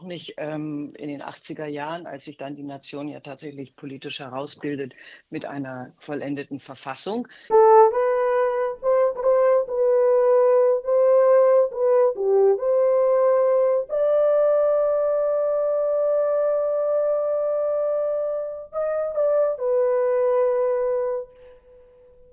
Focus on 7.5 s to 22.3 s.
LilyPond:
\new Staff \with { instrumentName = "horn" } { \time 4/4 \tempo 4 = 139 a'4 b'2 c''8. b'16 | c''4 b'2~ b'8. c''16~ | c''4.~ c''16 b'4 g'4 c''16~ | c''2~ c''8. d''4~ d''16~ |
d''1~ | d''1~ | d''2 dis''4 d''4 | b'1 | }